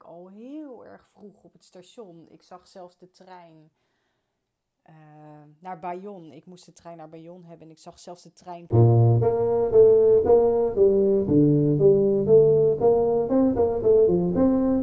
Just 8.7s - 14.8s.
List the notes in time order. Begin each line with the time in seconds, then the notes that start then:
8.71 A#2
9.21 A#3
9.71 A3
10.25 A#3
10.75 G3
11.27 D3
11.78 G3
12.26 A3
12.80 A#3
13.29 C4
13.56 A#3
13.82 A3
14.07 F3
14.35 C4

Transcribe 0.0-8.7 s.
al heel erg vroeg op het station. Ik zag zelfs de trein uh, naar Bayonne. Ik moest de trein naar Bayonne hebben en ik zag zelfs de trein